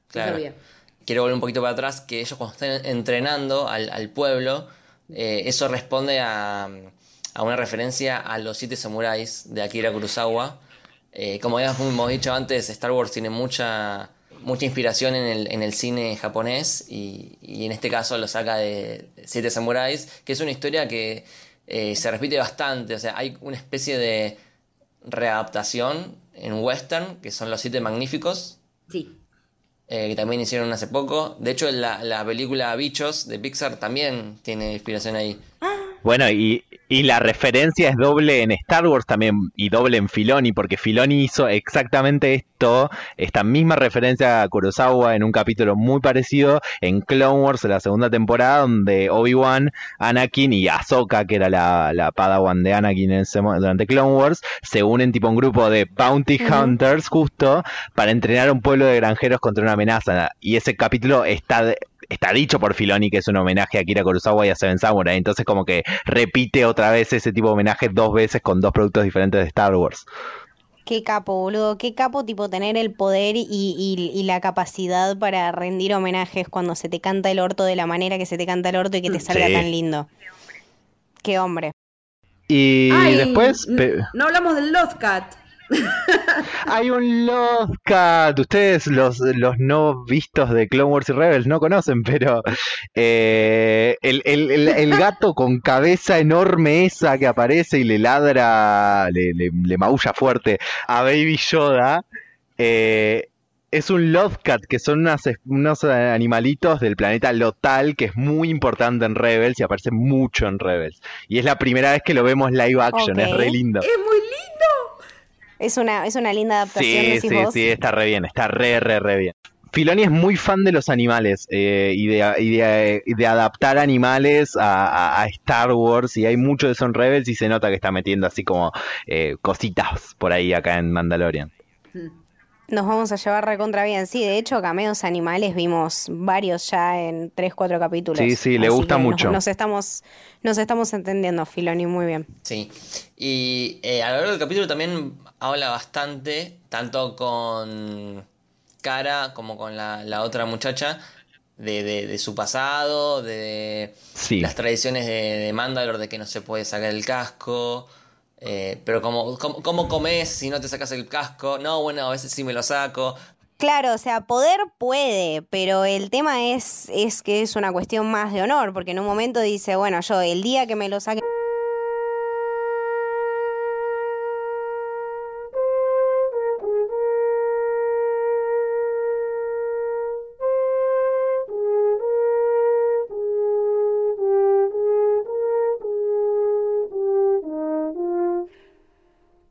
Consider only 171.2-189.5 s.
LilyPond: \new Staff \with { instrumentName = "horn" } { \time 4/4 \tempo 4 = 111 ais'1~ | ais'1 | c''4. ais'8 gis'8 ais'4.~ | ais'1~ |
ais'4 c''2 gis'4 | ais'2 gis'2 | g'4 gis'4 ais'4 gis'4~ | gis'4 g'4 dis'4 f'4 | }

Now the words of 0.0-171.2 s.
claro. sabía. Quiero volver un poquito para atrás, que ellos cuando están entrenando al, al pueblo, eh, eso responde a, a una referencia a los siete samuráis de Akira Kurosawa. Eh, como ya hemos dicho antes, Star Wars tiene mucha, mucha inspiración en el, en el cine japonés y, y en este caso lo saca de Siete Samuráis, que es una historia que eh, se repite bastante. O sea, hay una especie de readaptación en western, que son Los Siete Magníficos, Sí. eh, que también hicieron hace poco. De hecho, la, la película Bichos de Pixar también tiene inspiración ahí. Bueno, y, y la referencia es doble en Star Wars también y doble en Filoni, porque Filoni hizo exactamente esto, esta misma referencia a Kurosawa en un capítulo muy parecido en Clone Wars, la segunda temporada, donde Obi-Wan, Anakin y Ahsoka, que era la, la padawan de Anakin en ese durante Clone Wars, se unen tipo un grupo de bounty hunters justo para entrenar a un pueblo de granjeros contra una amenaza. Y ese capítulo está de- está dicho por Filoni que es un homenaje a Kira Kurosawa y a Seven Samurai. Entonces como que repite otra vez ese tipo de homenaje dos veces con dos productos diferentes de Star Wars. Qué capo, boludo. Qué capo, tipo, tener el poder y, y- y la capacidad para rendir homenajes cuando se te canta el orto de la manera que se te canta el orto y que te salga Sí. tan lindo. Qué hombre. Y Ay, después No hablamos del Lost Cat. Hay un Lost Cat. Ustedes los, los no vistos de Clone Wars y Rebels no conocen, pero eh, el, el- el- el gato con cabeza enorme esa que aparece y le ladra, le, le- le maulla fuerte a Baby Yoda. eh, es un Lothcat, que son unas unos animalitos del planeta Lotal, que es muy importante en Rebels y aparece mucho en Rebels. Y es la primera vez que lo vemos live action, es re lindo. Es muy lindo. Es una, es una linda adaptación, Sí, decís sí, vos. sí, está re bien, está re, re, re bien. Filoni es muy fan de los animales eh, y, de, y, de, y de adaptar animales a, a- a Star Wars y hay mucho de eso en Rebels y se nota que está metiendo así como eh, cositas por ahí acá en Mandalorian. Nos vamos a llevar recontra bien. Sí, de hecho, cameos animales vimos varios ya en 3, 4 capítulos. Sí, sí, le gusta nos- mucho. Nos, estamos, nos estamos entendiendo, Filoni, muy bien. Sí. Y eh, a lo largo del capítulo también habla bastante, tanto con Cara como con la, la otra muchacha, de, de- de su pasado, de Sí. las tradiciones de, de Mandalore, de que no se puede sacar el casco. eh, pero como, como, ¿cómo comes si no te sacas el casco? No, bueno, a veces sí me lo saco. Claro, o sea, poder puede, pero el tema es, es que es una cuestión más de honor, porque en un momento dice, bueno, yo el día que me lo saque